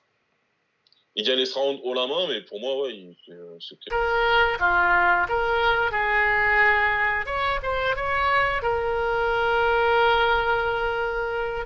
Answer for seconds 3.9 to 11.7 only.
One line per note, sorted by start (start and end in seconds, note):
3.90 4.57 A#4
4.59 5.27 F4
5.28 5.91 A#4
5.91 7.26 G#4
7.26 7.59 C#5
7.63 7.95 C5
7.95 8.62 C#5
8.62 11.65 A#4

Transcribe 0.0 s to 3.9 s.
Il gagne l'extra round haut la main, mais pour moi, ouais, euh, c'était.